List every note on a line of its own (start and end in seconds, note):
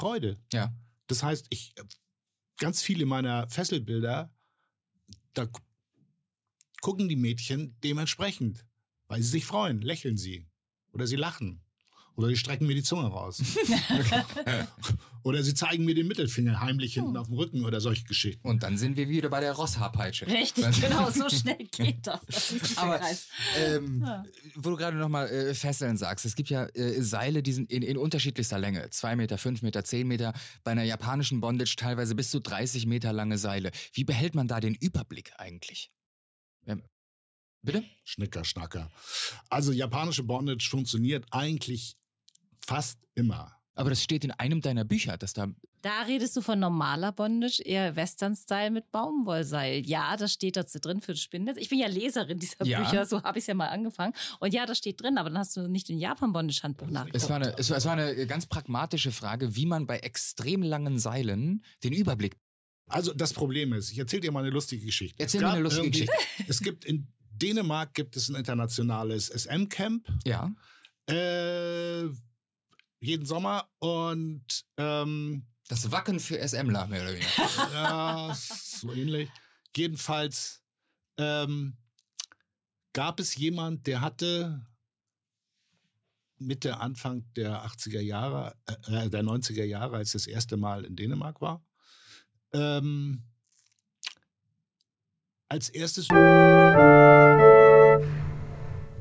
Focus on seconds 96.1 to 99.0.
96.10 96.73 E3
96.10 96.73 G4
96.10 96.71 C#5
96.10 96.77 G5
96.71 97.37 D3
96.71 97.99 A4
96.71 97.35 D5
96.71 97.37 F5
97.37 98.01 A3
97.37 98.01 C#5
97.37 98.01 E5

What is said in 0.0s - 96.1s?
Freude. Ja. Das heißt, ich ganz viele meiner Fesselbilder, da gucken die Mädchen dementsprechend, weil sie sich freuen, lächeln sie oder sie lachen. Oder sie strecken mir die Zunge raus. oder sie zeigen mir den Mittelfinger heimlich hinten auf dem Rücken oder solche Geschichten. Und dann sind wir wieder bei der Rosshaarpeitsche. Richtig, genau, so schnell geht das. das ist Aber ähm, Ja. wo du gerade nochmal äh, Fesseln sagst, es gibt ja äh, Seile, die sind in, in unterschiedlichster Länge. Zwei Meter, fünf Meter, zehn Meter. Bei einer japanischen Bondage teilweise bis zu 30 Meter lange Seile. Wie behält man da den Überblick eigentlich? Ähm, bitte? Schnicker, Schnacker. Also japanische Bondage funktioniert eigentlich fast immer. Aber das steht in einem deiner Bücher, dass da. Da redest du von normaler Bondage, eher Western-Style mit Baumwollseil. Ja, das steht dazu drin für das Spinnennetz. Ich bin ja Leserin dieser Ja. Bücher, so habe ich es ja mal angefangen. Und ja, das steht drin, aber dann hast du nicht den Japan-Bondage-Handbuch nachgeguckt. Es war, eine, es, war, es war eine ganz pragmatische Frage, wie man bei extrem langen Seilen den Überblick. Also das Problem ist, ich erzähle dir mal eine lustige Geschichte. Erzähl Es mir eine lustige Geschichte. Es gibt in Dänemark gibt es ein internationales SM-Camp Ja. äh, jeden Sommer und ähm, Das Wacken für SMler, mehr oder weniger. ja, so ähnlich. Jedenfalls ähm, gab es jemand, der hatte Mitte, Anfang der 80er Jahre, äh, der 90er Jahre, als das erste Mal in Dänemark war, ähm, als erstes